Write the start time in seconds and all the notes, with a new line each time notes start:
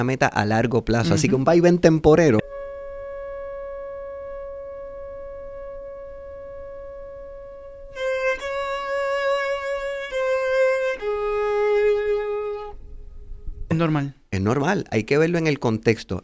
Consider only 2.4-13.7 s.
2.40 C#5
7.95 C5
8.40 C#5
10.11 C5
10.99 G#4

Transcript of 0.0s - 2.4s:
meta a largo plazo. Así que un vaivén temporero...